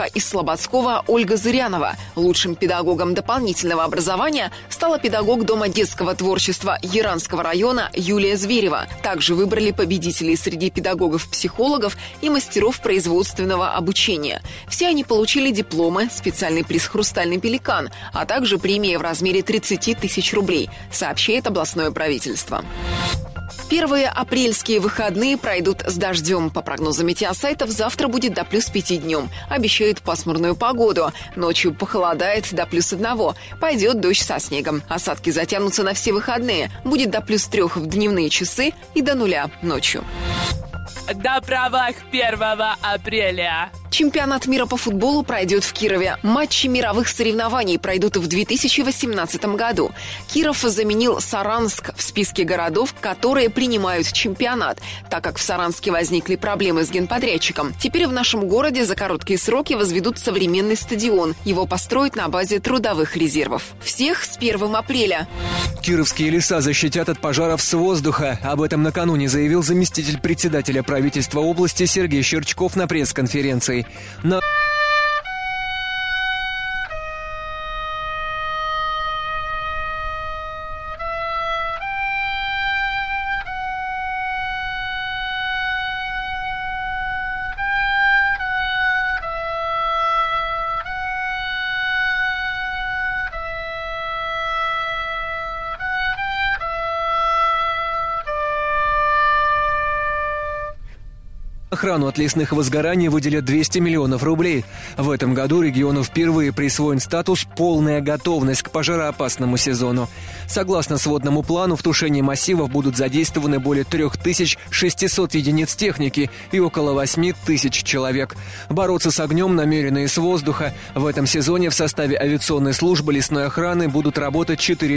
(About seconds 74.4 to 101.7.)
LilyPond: \new Staff \with { instrumentName = "oboe" } { \time 4/4 \tempo 4 = 73 d''4 fis''2 dis''4~ | dis''1 | e''4 g''2 fis''4~ | fis''1 |
g''4 fis''4 e''2 | fis''2. e''4~ | e''2 fis''8 g''8 e''4~ | e''4 d''2. | }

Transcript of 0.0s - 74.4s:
из Слободского Ольга Зырянова. Лучшим педагогом дополнительного образования стала педагог Дома детского творчества Яранского района Юлия Зверева. Также выбрали победителей среди педагогов-психологов и мастеров производственного обучения. Все они получили дипломы, специальный приз «Хрустальный пеликан», а также премия в размере 30 тысяч рублей, сообщает областное правительство. Первые апрельские выходные пройдут с дождем. По прогнозам метеосайтов, завтра будет до плюс 5 днем. Обещают пасмурную погоду. Ночью похолодает до плюс 1. Пойдет дождь со снегом. Осадки затянутся на все выходные. Будет до плюс 3 в дневные часы и до нуля ночью. На правах 1 апреля. Чемпионат мира по футболу пройдет в Кирове. Матчи мировых соревнований пройдут в 2018 году. Киров заменил Саранск в списке городов, которые принимают чемпионат, так как в Саранске возникли проблемы с генподрядчиком. Теперь в нашем городе за короткие сроки возведут современный стадион. Его построят на базе трудовых резервов. Всех с 1 апреля. Кировские леса защитят от пожаров с воздуха. Об этом накануне заявил заместитель председателя правительства области Сергей Щерчков на пресс-конференции. На